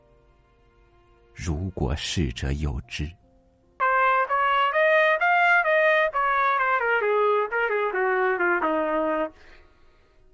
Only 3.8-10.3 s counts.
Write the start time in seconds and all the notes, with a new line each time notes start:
3.80 C5
4.29 C#5
4.72 D#5
5.19 F5
5.64 D#5
6.13 C#5
6.58 C5
6.79 A#4
7.01 G#4
7.51 A#4
7.69 G#4
7.93 F#4
8.38 F4
8.62 D#4